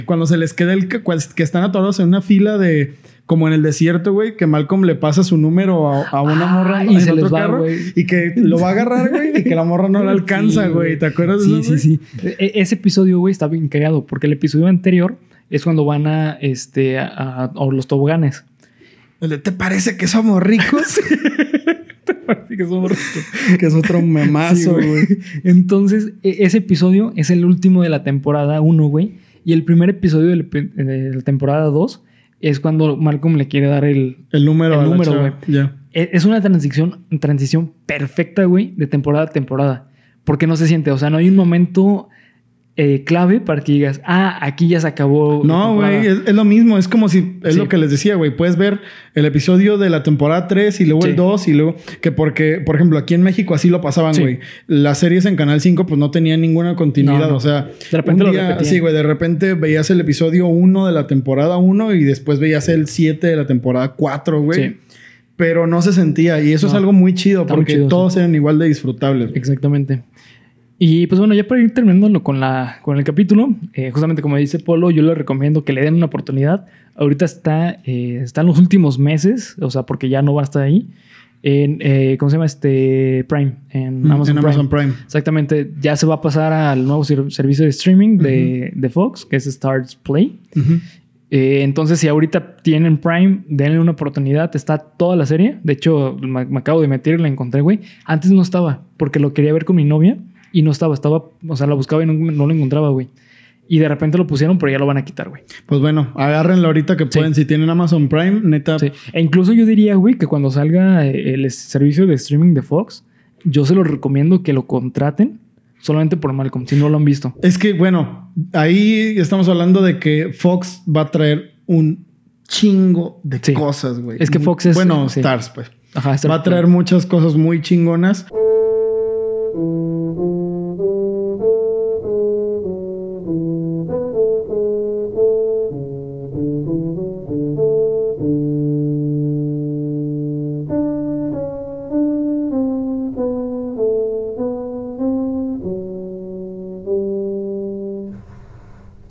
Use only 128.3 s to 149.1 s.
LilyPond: \new Staff \with { instrumentName = "tuba" } { \time 4/4 \tempo 4 = 97 a2 e4 f4 | g4 a4 gis4 fis4 | e4 b8 a8 gis4 a4 | cis4 d8 e8 fis8 d8 a4 |
d1 | d'4 cis'4 d'4 c'4 | b4 a4 b4 c'4 | fis2 g2 | }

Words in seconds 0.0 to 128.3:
Cuando se les queda el. Que están atorados en una fila de. Como en el desierto, güey, que Malcolm le pasa su número a, a una Ah, morra y en se otro les va, carro güey. y que lo va a agarrar, güey, y que la morra no la alcanza, Sí, güey. ¿Te acuerdas Sí, de eso, sí, sí. E- ese episodio, güey, está bien cagado porque el episodio anterior es cuando van a, este, a, a- a los toboganes. ¿Te parece que somos ricos? Parece que somos ricos. que es otro memazo, güey. Entonces, e- ese episodio es el último de la temporada 1, güey. Y el primer episodio de la temporada 2 es cuando Malcolm le quiere dar el... El número, El número, güey. E- Es una transición, transición perfecta, güey, de temporada a temporada. Porque no se siente, o sea, no hay un momento eh, clave para que digas, ah, aquí ya se acabó. No, temporada". güey, es, es lo mismo. Es como si, es Sí. lo que les decía, güey. Puedes ver el episodio de la temporada 3 y luego Sí. el 2 y luego... Que porque, por ejemplo, aquí en México así lo pasaban, Sí. güey. Las series en Canal 5 pues no tenían ninguna continuidad. No, no. O sea, De repente un día-. Sí, güey. De repente veías el episodio 1 de la temporada 1 y después veías el 7 de la temporada 4, güey. Sí. Pero no se sentía. Y eso es algo muy chido muy porque chido, todos eran igual de disfrutables. Exactamente. Y pues bueno, ya para ir terminando con, la, con el capítulo, eh, justamente como dice Polo, yo le recomiendo que le den una oportunidad. Ahorita está, eh, está en los últimos meses, o sea, porque ya no va a estar ahí. En, eh, ¿cómo se llama? Este Prime, en Mm, Amazon, en Amazon Prime. Exactamente, ya se va a pasar al nuevo ser- servicio de streaming de, de Fox, que es Stars Play. Ujú. Eh, entonces, si ahorita tienen Prime, denle una oportunidad. Está toda la serie. De hecho, me, me acabo de meter y la encontré, güey. Antes no estaba, porque lo quería ver con mi novia y no estaba. Estaba, o sea, la buscaba y no, no lo encontraba, güey. Y de repente lo pusieron, pero ya lo van a quitar, güey. Pues bueno, agárrenlo ahorita que Sí. pueden. Si tienen Amazon Prime, neta. Sí. E incluso yo diría, güey, que cuando salga eh, el servicio de streaming de Fox, yo se lo recomiendo que lo contraten solamente por Malcolm, si no lo han visto. Es que, bueno, ahí estamos hablando de que Fox va a traer un chingo de Sí. cosas, güey. Es que Fox es- Bueno. Stars, pues. Ajá, Va a traer muchas cosas muy chingonas.